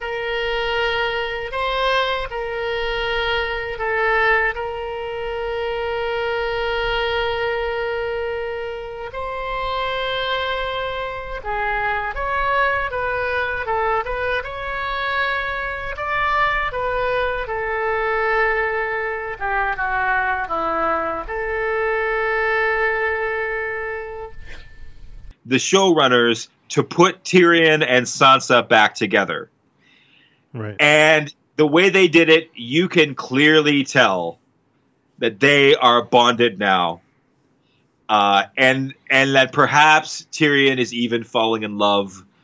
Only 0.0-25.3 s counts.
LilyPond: \new Staff \with { instrumentName = "oboe" } { \time 4/4 \tempo 4 = 79 ais'2 c''4 ais'4~ | ais'4 a'4 ais'2~ | ais'1 | c''2. gis'4 |
cis''4 b'4 a'8 b'8 cis''4~ | cis''4 d''4 b'4 a'4~ | a'4. g'8 fis'4 e'4 | a'1 | }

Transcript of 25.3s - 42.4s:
the showrunners to put Tyrion and Sansa back together. Right. And the way they did it, you can clearly tell that they are bonded now. Uh, and and that perhaps Tyrion is even falling in love